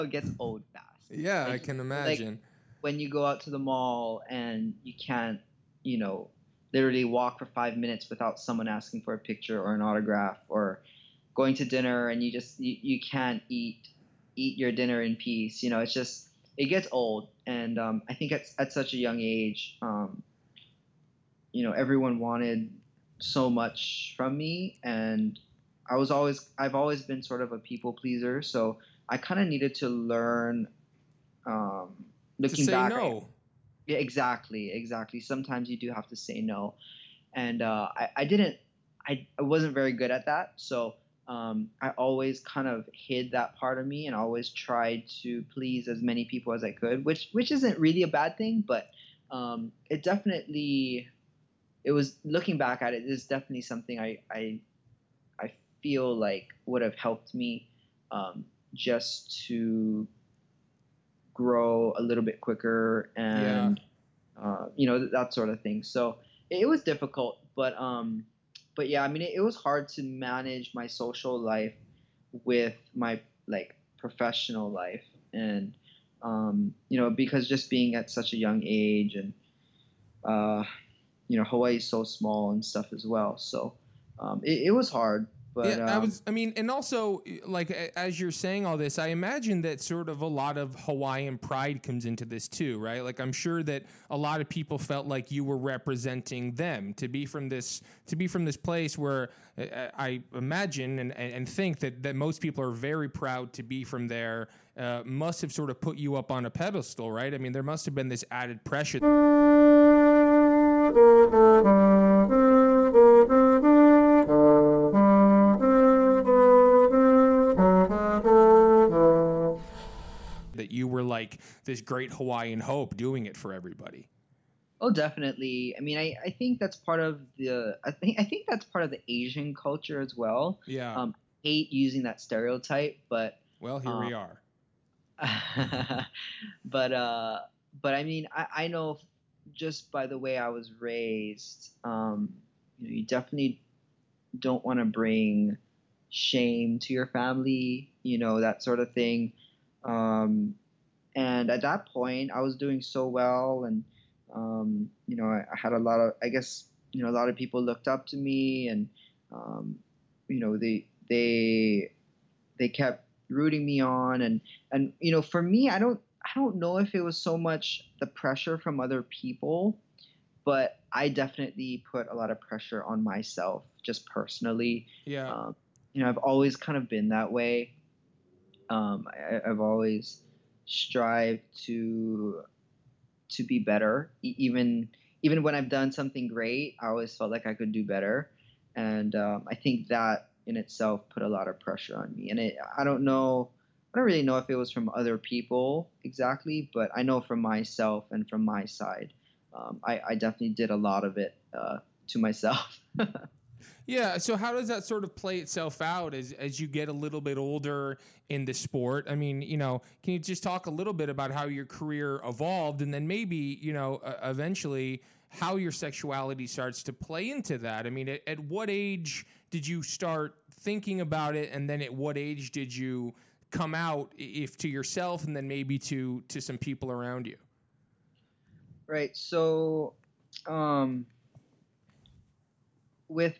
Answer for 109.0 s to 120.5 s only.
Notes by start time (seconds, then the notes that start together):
109.00 D4
110.93 A#3
111.30 A3
111.62 G3
112.27 C4
112.92 A#3
113.28 C4
113.60 D4
114.26 D3
114.91 G3
115.59 C4
116.23 B3
116.89 C4
117.56 F#3
117.88 G#3
118.22 A3
118.88 E3